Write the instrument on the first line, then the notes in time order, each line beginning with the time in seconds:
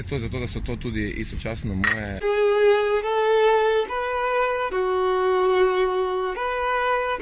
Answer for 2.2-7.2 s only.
violin
2.20 G#4
3.02 A4
3.89 B4
4.71 F#4
6.35 B4